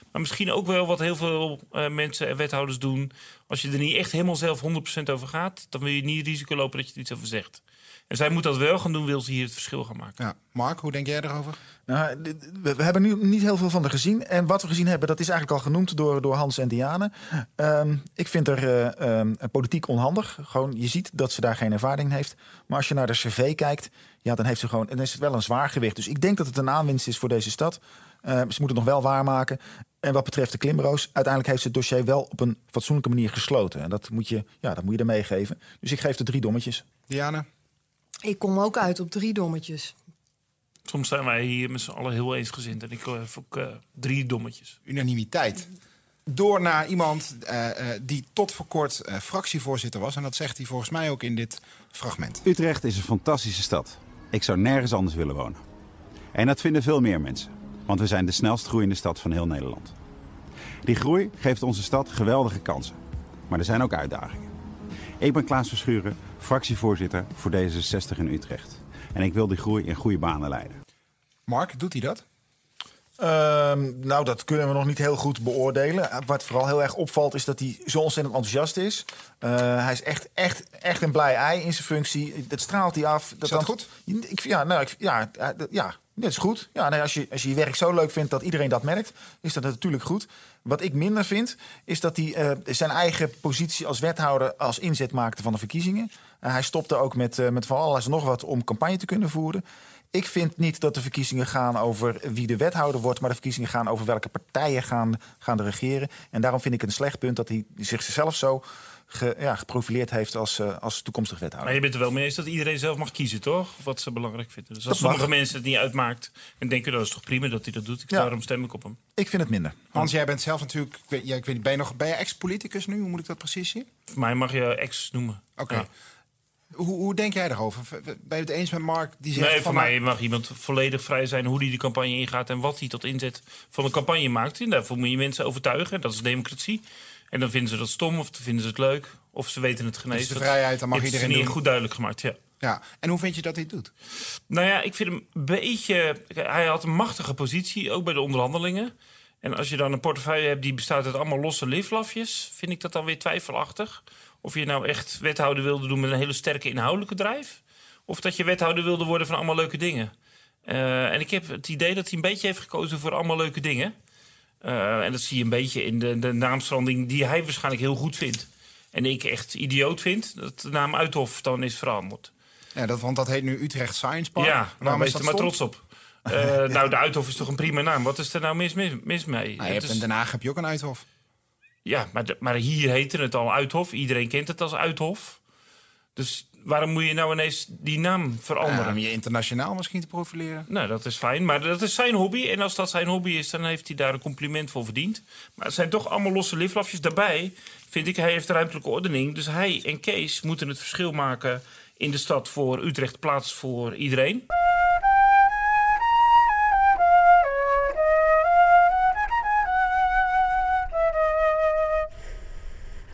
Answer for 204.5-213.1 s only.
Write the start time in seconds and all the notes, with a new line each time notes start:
204.50 F5
205.01 G5
205.48 G#5
205.99 A#5
206.48 G#5
206.72 G5
206.97 F5
207.43 C#5
207.94 D#5
208.43 F5
208.88 F#5
209.14 G#5
209.30 A#5
209.42 G#5
209.65 F#5
210.92 E5
211.12 D#5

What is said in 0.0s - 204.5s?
Maar misschien ook wel wat heel veel uh, mensen en wethouders doen. Als je er niet echt helemaal zelf 100% over gaat, dan wil je niet risico lopen dat je er iets over zegt. En zij moet dat wel gaan doen, wil ze hier het verschil gaan maken. Ja. Mark, hoe denk jij erover? Nou, we, hebben nu niet heel veel van haar gezien. En wat we gezien hebben, dat is eigenlijk al genoemd door, door Hans en Diane. Um, ik vind er uh, um, politiek onhandig. Gewoon, je ziet dat ze daar geen ervaring heeft. Maar als je naar de cv kijkt, ja, dan heeft ze gewoon. En is het wel een zwaar gewicht. Dus ik denk dat het een aanwinst is voor deze stad. Uh, ze moeten het nog wel waarmaken. En wat betreft de klimroos, uiteindelijk heeft ze het dossier wel op een fatsoenlijke manier gesloten. En dat moet je, ja, dat moet je er meegeven. Dus ik geef er drie dommetjes. Diana? Ik kom ook uit op drie dommetjes. Soms zijn wij hier met z'n allen heel eensgezind. En ik heb ook uh, drie dommetjes. Unanimiteit. Door naar iemand uh, uh, die tot voor kort fractievoorzitter was. En dat zegt hij volgens mij ook in dit fragment. Utrecht is een fantastische stad. Ik zou nergens anders willen wonen. En dat vinden veel meer mensen, want we zijn de snelst groeiende stad van heel Nederland. Die groei geeft onze stad geweldige kansen, maar er zijn ook uitdagingen. Ik ben Klaas Verschuren, fractievoorzitter voor D66 in Utrecht. En ik wil die groei in goede banen leiden. Mark, doet hij dat? Ehm, nou, dat kunnen we nog niet heel goed beoordelen. Wat vooral heel erg opvalt is dat hij zo ontzettend enthousiast is. Uh, hij is echt, echt, echt een blij ei in zijn functie. Dat straalt hij af. Dat is dat goed? Ik, ja, nou, ik, ja, ja, dat is goed. Ja, als, je, als je je werk zo leuk vindt dat iedereen dat merkt, is dat natuurlijk goed. Wat ik minder vind, is dat hij uh, zijn eigen positie als wethouder als inzet maakte van de verkiezingen. Uh, hij stopte ook met, uh, met van alles nog wat om campagne te kunnen voeren. Ik vind niet dat de verkiezingen gaan over wie de wethouder wordt, maar de verkiezingen gaan over welke partijen gaan, gaan regeren. En daarom vind ik een slecht punt dat hij zichzelf zo ge, ja, geprofileerd heeft als, uh, als toekomstig wethouder. Maar je bent er wel mee eens dat iedereen zelf mag kiezen, toch? Wat ze belangrijk vinden. Dus als sommige mensen het niet uitmaakt en denken dat is toch prima dat hij dat doet. Ja. Daarom stem ik op hem. Ik vind het minder. Hans, jij bent zelf natuurlijk, ik weet, ja, ik weet, ben je nog ben je ex-politicus nu? Hoe moet ik dat precies zien? Voor mij mag je ex noemen. Oké. Okay. Ja. Hoe, hoe, denk jij daarover? Ben je het eens met Mark? Die zegt nee, voor mij mag iemand volledig vrij zijn hoe hij de campagne ingaat en wat hij tot inzet van een campagne maakt. En daarvoor moet je mensen overtuigen. Dat is democratie. En dan vinden ze dat stom of vinden ze het leuk of ze weten het genezen. Dus de vrijheid, dan mag het iedereen is doen. goed duidelijk gemaakt, ja. Ja, en hoe vind je dat hij het doet? Nou ja, ik vind hem een beetje... Hij had een machtige positie, ook bij de onderhandelingen. En als je dan een portefeuille hebt die bestaat uit allemaal losse liflafjes... vind ik dat dan weer twijfelachtig. Of je nou echt wethouder wilde doen met een hele sterke inhoudelijke drijf... of dat je wethouder wilde worden van allemaal leuke dingen. Uh, en ik heb het idee dat hij een beetje heeft gekozen voor allemaal leuke dingen. Uh, en dat zie je een beetje in de, de naamsverandering die hij waarschijnlijk heel goed vindt. En ik echt idioot vind dat de naam Uithof dan is veranderd. Ja, dat, want dat heet nu Utrecht Science Park. Ja, daar ben je er maar trots op. Uh, ja. Nou, de Uithof is toch een prima naam. Wat is er nou mis, mis, mis mee? Nou, je hebt is... in Den Haag heb je ook een Uithof. Ja, maar, de, maar hier heette het al Uithof. Iedereen kent het als Uithof. Dus waarom moet je nou ineens die naam veranderen? Ja, om je internationaal misschien te profileren. Nou, dat is fijn. Maar dat is zijn hobby. En als dat zijn hobby is, dan heeft hij daar een compliment voor verdiend. Maar het zijn toch allemaal losse liflafjes. Daarbij vind ik, hij heeft ruimtelijke ordening. Dus hij en Kees moeten het verschil maken in de stad voor Utrecht plaats voor iedereen.